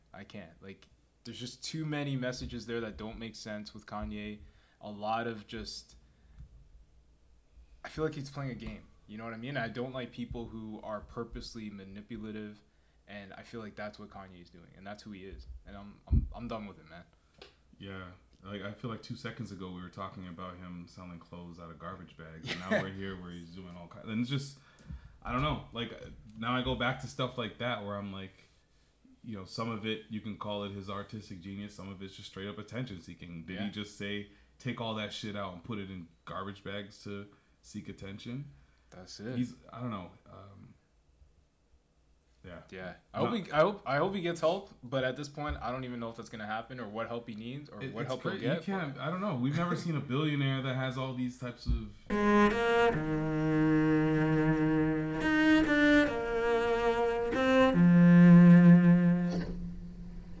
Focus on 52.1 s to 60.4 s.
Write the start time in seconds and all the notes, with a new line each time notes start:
52.10 G#3
52.51 A#3
52.93 D#3
55.21 D#4
55.66 D4
56.07 A#3
57.34 C4
57.73 F3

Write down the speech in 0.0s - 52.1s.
I can't. Like there's just too many messages there that don't make sense with Kanye. A lot of just, I feel like he's playing a game. You know what I mean? I don't like people who are purposely manipulative, and I feel like that's what Kanye is doing, and that's who he is. And I'm, I'm, I'm done with it, man. yeah like i feel like two seconds ago we were talking about him selling clothes out of garbage bags and now we're here where he's doing all kinds and it's just i don't know like now i go back to stuff like that where i'm like you know some of it you can call it his artistic genius some of it's just straight up attention seeking did Yeah. he just say take all that shit out and put it in garbage bags to seek attention That's it. He's I don't know. Um, yeah. Yeah, I hope No. he, I hope I hope he gets help, but at this point, I don't even know if that's gonna happen or what help he needs or It- what help cra- he'll get. You can't. I don't know. We've never seen a billionaire that has all these types of